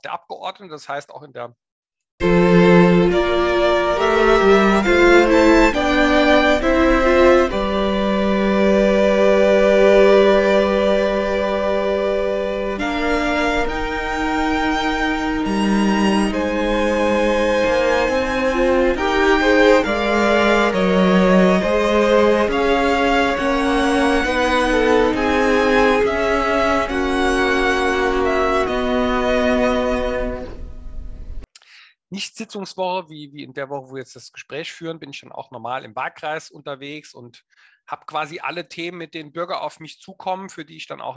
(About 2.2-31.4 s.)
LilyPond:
<<
  \new Staff \with { instrumentName = "violin" } { \time 4/4 \tempo 4 = 68 c''4 d''4 e''4 f''8 a''8 | g''4 e''4 d''2~ | d''1 | f''4 g''2 ais''4 |
gis''2. g''4 | f''4 dis''2 f''4 | fis''2 gis''4 e''4 | fis''4. e''8 dis''2 | }
  \new Staff \with { instrumentName = "violin" } { \time 4/4 a'4 ais'2 c''4 | d''4 c''4 b'2~ | b'1 | ais'1 |
c''2. ais'8 c''8 | d''4 cis''4 c''4 cis''4~ | cis''4 b'8 a'8 gis'2 | fis'1 | }
  \new Staff \with { instrumentName = "viola" } { \time 4/4 f'2 g'4 f'8 e'8 | d'4 e'8 f'8 g'2~ | g'1 | d'4 dis'2.~ |
dis'2~ dis'8 f'8 g'8 gis'8 | ais'2 gis'2 | cis'4 dis'2 cis'4~ | cis'2 b2 | }
  \new Staff \with { instrumentName = "cello" } { \time 4/4 f4 ais4 a8 g8 a4 | b4 c'4 g2~ | g1 | ais4 dis'2 g4 |
gis4. ais8 c'4 dis'4 | gis4 fis4 gis4 cis'4 | ais4 b4 c'4 cis'4 | ais2 b2 | }
>>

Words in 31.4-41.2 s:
Nicht-Sitzungswoche, wie, wie in der Woche, wo wir jetzt das Gespräch führen, bin ich dann auch normal im Wahlkreis unterwegs und habe quasi alle Themen, mit denen Bürger auf mich zukommen, für die ich dann auch